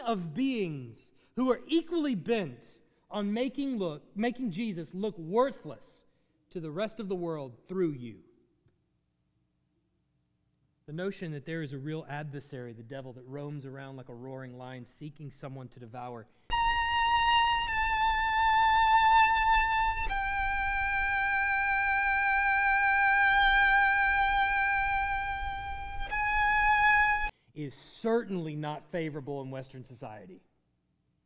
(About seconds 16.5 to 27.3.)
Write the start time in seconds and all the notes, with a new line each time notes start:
16.50 A#5
17.67 A5
20.08 G5
26.10 G#5